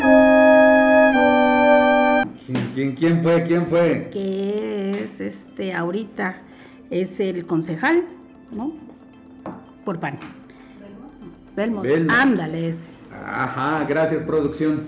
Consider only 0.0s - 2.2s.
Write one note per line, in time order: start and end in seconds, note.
0.00 1.12 C4
0.00 1.13 D#4
0.00 1.14 D#5
0.00 1.12 G#5
1.12 2.23 B3
1.12 2.23 D4
1.12 2.23 D5
1.12 2.23 G5